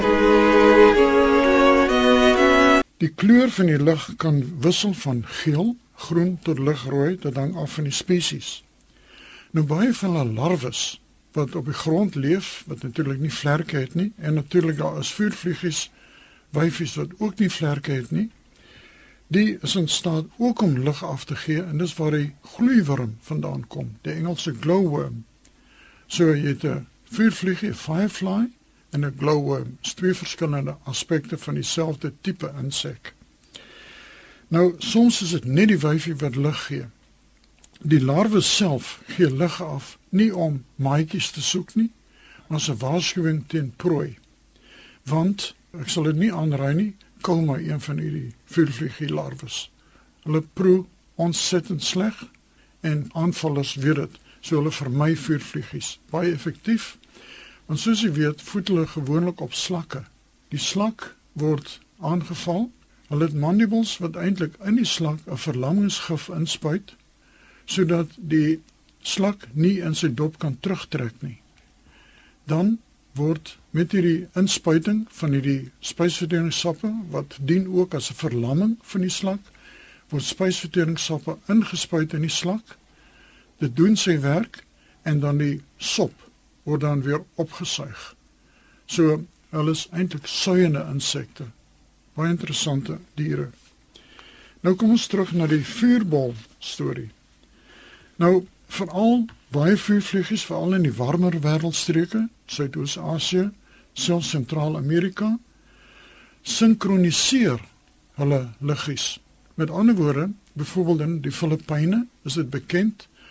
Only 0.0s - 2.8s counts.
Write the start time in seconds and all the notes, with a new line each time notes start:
0.00 G#3 D#4 G#4 B4
0.94 A#3 C#4 C#5
1.44 F#4
1.87 B3 D#5
2.36 C#4 E5